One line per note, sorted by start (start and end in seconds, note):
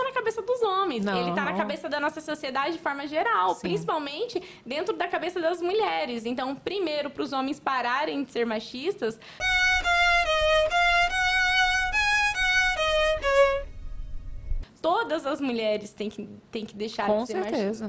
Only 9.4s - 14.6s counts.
9.40 9.82 F#5
9.83 10.25 F5
10.25 10.67 D#5
10.70 11.09 F5
11.09 11.92 F#5
11.92 12.34 G#5
12.34 12.76 F#5
12.76 13.18 D#5
13.22 13.64 C#5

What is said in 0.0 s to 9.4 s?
na cabeça dos homens, Não. ele tá na cabeça da nossa sociedade de forma geral, Sim. principalmente dentro da cabeça das mulheres. Então, primeiro, para os homens pararem de ser machistas,